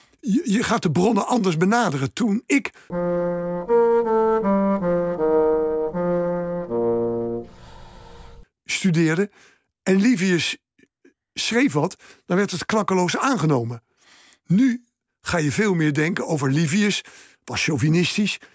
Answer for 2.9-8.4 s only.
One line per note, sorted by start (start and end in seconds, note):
2.90 3.65 F3
3.66 4.03 A#3
4.03 4.41 A3
4.41 4.79 G3
4.80 5.16 F3
5.16 5.91 D#3
5.92 6.67 F3
6.67 7.42 A#2